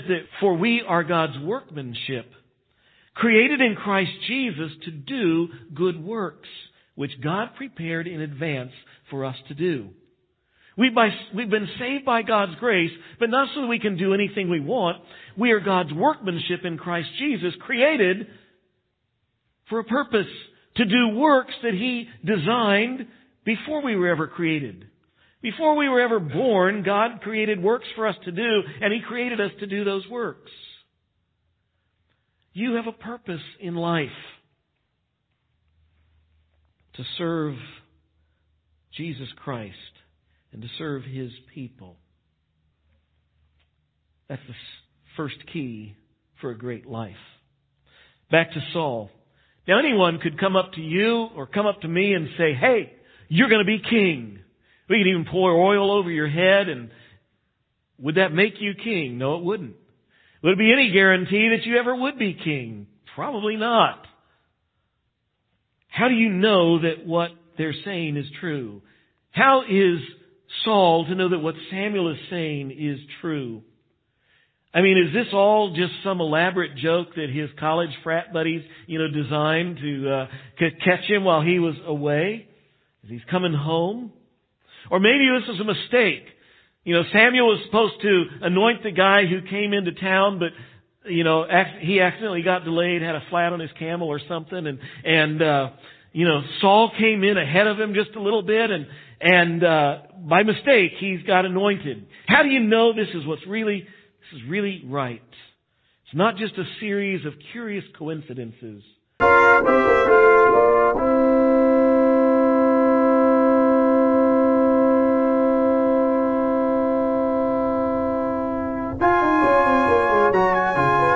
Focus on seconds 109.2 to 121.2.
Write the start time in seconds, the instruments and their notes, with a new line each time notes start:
109.20 tuba C#4, trombone F4, horn A#4, trumpet F5
109.61 tuba C4, trombone G4, horn C5, trumpet E5
109.86 tuba A#3
110.06 tuba A3, trombone F4, trumpet F5
110.52 tuba A#3, horn D5, trumpet G5
110.97 tuba C4, trombone E4, horn C5
119.00 tuba F4, trombone F4, trumpet G#5
119.21 tuba D#4
119.38 tuba C#4, horn C#5
119.64 tuba C4
119.87 tuba A#3
120.09 tuba G#3
120.31 tuba F#3, trombone F#4, trumpet A#5
120.54 trumpet G#5
120.75 tuba C#3, trombone F4
120.98 horn B4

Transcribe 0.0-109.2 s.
that, for we are God's workmanship, created in Christ Jesus to do good works, which God prepared in advance for us to do. We've, been saved by God's grace, but not so that we can do anything we want. We are God's workmanship in Christ Jesus, created for a purpose, to do works that He designed before we were ever created. Before we were ever born, God created works for us to do, and He created us to do those works. You have a purpose in life to serve Jesus Christ and to serve His people. That's the first key for a great life. Back to Saul. Now anyone could come up to you or come up to me and say, hey, you're going to be king. We could even pour oil over your head and would that make you king? No, it wouldn't. Would it be any guarantee that you ever would be king? Probably not. How do you know that what they're saying is true? How is Saul to know that what Samuel is saying is true? I mean, is this all just some elaborate joke that his college frat buddies, you know, designed to uh, catch him while he was away? As he's coming home? Or maybe this was a mistake. You know, Samuel was supposed to anoint the guy who came into town, but you know, he accidentally got delayed, had a flat on his camel or something, and and uh, you know, Saul came in ahead of him just a little bit, and and uh, by mistake he's got anointed. How do you know this is what's really this is really right? It's not just a series of curious coincidences,